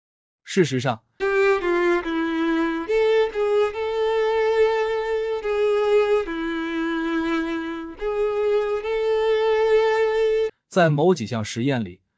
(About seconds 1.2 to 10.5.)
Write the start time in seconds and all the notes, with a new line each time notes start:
1.20 G4
1.61 F4
2.03 E4
2.87 A4
3.33 G#4
3.74 A4
5.42 G#4
6.26 E4
7.99 G#4
8.82 A4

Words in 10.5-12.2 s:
在某几项实验里，